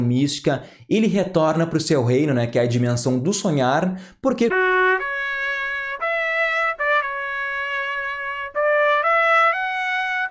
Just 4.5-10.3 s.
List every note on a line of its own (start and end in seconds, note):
4.50 4.99 F#4
4.99 6.00 C#5
6.00 6.76 E5
6.78 7.02 D5
7.02 8.53 C#5
8.54 9.03 D5
9.03 9.52 E5
9.52 10.28 F#5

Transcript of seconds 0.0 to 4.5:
mística, ele retorna para o seu reino, né, que é a dimensão do sonhar, porque,